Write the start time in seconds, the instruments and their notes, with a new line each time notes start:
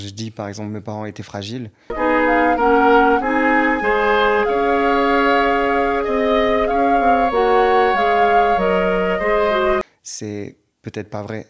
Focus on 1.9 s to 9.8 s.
1.90 bassoon B3, clarinet D#4, oboe G#4, flute D#5
2.26 flute F5
2.56 bassoon A#3, clarinet C#4, oboe A#4, flute F#5
3.19 bassoon C4, clarinet D#4, oboe G#4, flute G#5
3.80 bassoon G#3, clarinet G#4, oboe C5
4.44 bassoon C#4, oboe C#5, flute F5
6.04 bassoon C4, flute D#5, oboe D#5
6.67 bassoon C#4, oboe C#5, flute F5
6.99 bassoon C4
7.30 bassoon A#3, clarinet F#4, flute F#5
7.93 bassoon G#3, clarinet G#4, flute F5
8.56 bassoon F#3, clarinet A#4, flute D#5
9.18 bassoon G#3, clarinet G#4, oboe C5
9.50 clarinet F#4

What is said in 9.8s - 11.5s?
c'est peut-être pas vrai.